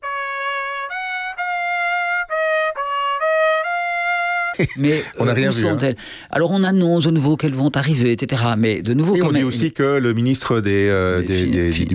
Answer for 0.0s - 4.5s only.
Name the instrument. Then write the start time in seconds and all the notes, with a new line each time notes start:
trumpet
0.02 C#5
0.89 F#5
1.37 F5
2.29 D#5
2.76 C#5
3.20 D#5
3.63 F5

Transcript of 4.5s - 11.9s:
mais on n'a rien vu. Hein. Alors, on annonce de nouveau qu'elles vont arriver, etc. Mais de nouveau, oui, on même, dit aussi que le ministre des, euh, des, du